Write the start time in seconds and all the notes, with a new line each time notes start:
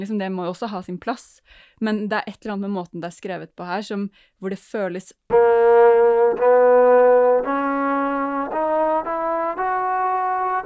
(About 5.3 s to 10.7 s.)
5.30 A#3
6.37 B3
7.43 C#4
8.51 D#4
9.05 E4
9.57 F#4